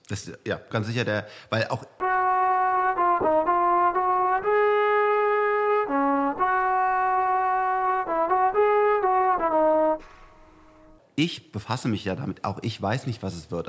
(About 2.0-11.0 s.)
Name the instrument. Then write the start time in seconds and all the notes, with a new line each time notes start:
trombone
2.00 F#4
2.96 F4
3.22 D#4
3.45 F4
3.94 F#4
4.43 G#4
5.87 C#4
6.38 F#4
8.07 E4
8.28 F#4
8.53 G#4
9.02 F#4
9.39 E4
9.50 D#4